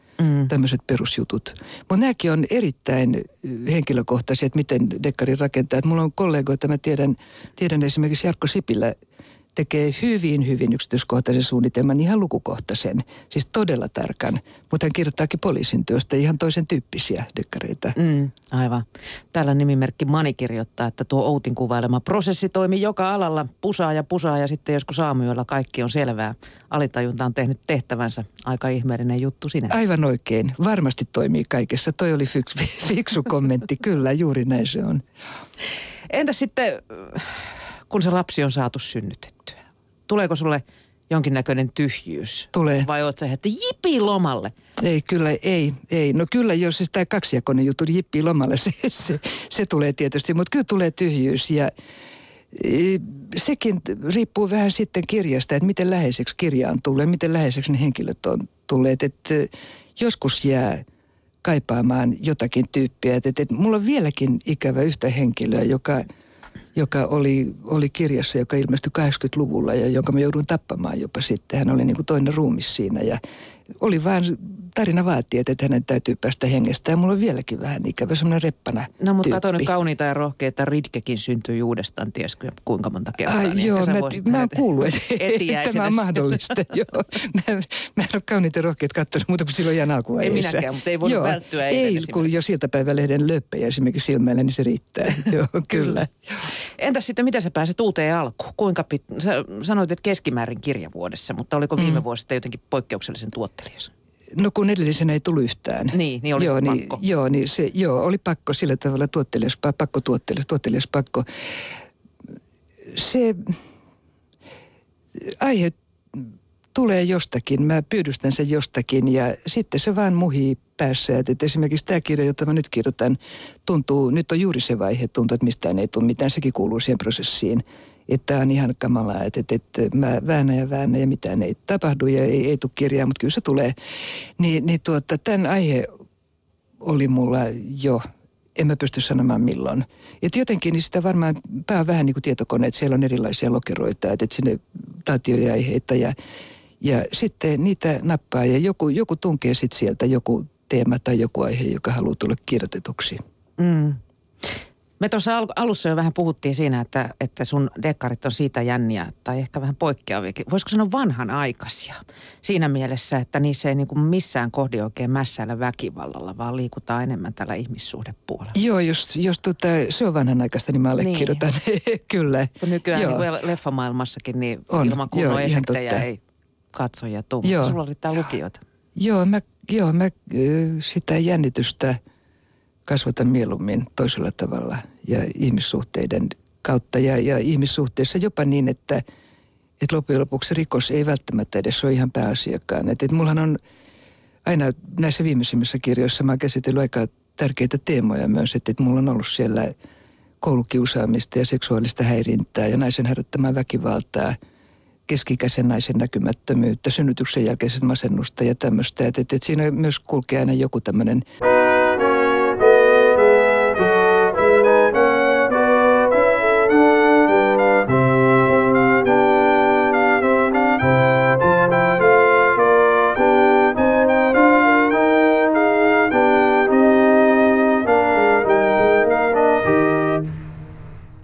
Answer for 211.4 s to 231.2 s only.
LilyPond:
<<
  \new Staff \with { instrumentName = "trumpet" } { \time 4/4 \tempo 4 = 102 b'4 cis''4 dis''4 e''4 | dis''4 e''8 gis''8 fis''4 d''4 | e''4 fis''4 g''8 f''8 e''4~ | e''8 f''8 g''4. f''8 e''8 f''8 |
g''4 a''8 g''8 f''4 d''4 | g''4 gis''8 g''8 f''4 g''4 | f''4 g''4 dis''2 | f''4 g''4 f''8 dis''4. | }
  \new Staff \with { instrumentName = "horn" } { \time 4/4 fis'2. gis'4 | a'4 b'4 cis''4 b'4~ | b'8 a'4. b'4 g'4~ | g'1 |
c''2. ais'4 | g'4 c''4. ais'4. | gis'4 g'2. | ais'1 | }
  \new Staff \with { instrumentName = "trombone" } { \time 4/4 dis'4 cis'4 b2 | fis'4 e'8 dis'8 cis'4 fis'4 | e'4 d'2 c'4~ | c'4 d'2 c'8 d'8 |
e'4 f'8 e'8 f'2 | d'4 dis'4 f'4 dis'4~ | dis'4 d'4 dis'2 | d'4 dis'4. d'8 g'4 | }
  \new Staff \with { instrumentName = "tuba" } { \time 4/4 b4 ais4 a4 gis4 | fis4 gis4 ais4 b4 | cis'4 d'4 g4 c4 | c'4 b2 c'4 |
c4 f4 a4 ais4 | b4 c'4 d'4 dis'4~ | dis'4 b4 c'2 | ais8 gis8 g8 gis8 ais4 dis4 | }
>>